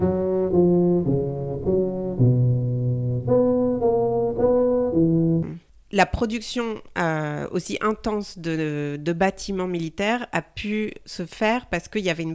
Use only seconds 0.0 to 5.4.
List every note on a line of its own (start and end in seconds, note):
0.00 0.52 F#3
0.52 1.05 F3
1.05 1.60 C#3
1.65 2.18 F#3
2.18 3.27 B2
3.27 3.81 B3
3.81 4.35 A#3
4.38 4.92 B3
4.92 5.43 E3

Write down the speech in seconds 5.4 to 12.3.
la production aussi intense de, de, bâtiments militaires a pu se faire parce qu'il y avait une